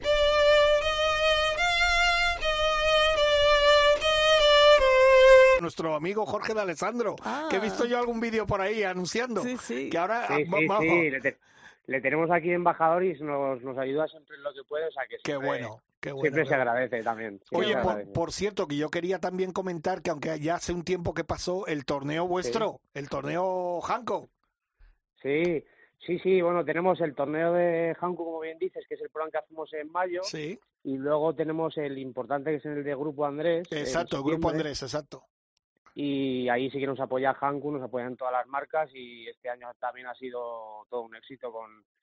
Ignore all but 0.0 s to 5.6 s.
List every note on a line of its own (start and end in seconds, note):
0.04 0.81 D5
0.81 1.57 D#5
1.57 2.37 F5
2.41 3.16 D#5
3.16 3.96 D5
4.01 4.39 D#5
4.39 4.78 D5
4.78 5.58 C5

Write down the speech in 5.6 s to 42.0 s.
Nuestro amigo Jorge de Alessandro, Ah. que he visto yo algún vídeo por ahí anunciando. Sí, sí. Que ahora Sí, va- sí, vamos. sí, le, te- le tenemos aquí embajador y nos, nos ayuda siempre en lo que puede, o sea que Qué siempre, bueno, qué bueno. siempre se agradece también. Oye, por, por cierto, que yo quería también comentar que aunque ya hace un tiempo que pasó el torneo vuestro, el torneo Hanco. Sí, sí, sí, bueno, tenemos el torneo de Hanku, como bien dices, que es el programa que hacemos en mayo, Sí, y luego tenemos el importante que es el de Grupo Andrés. exacto, el Grupo Andrés, exacto. Y ahí sí que nos apoya Hanku, nos apoyan todas las marcas y este año también ha sido todo un éxito con...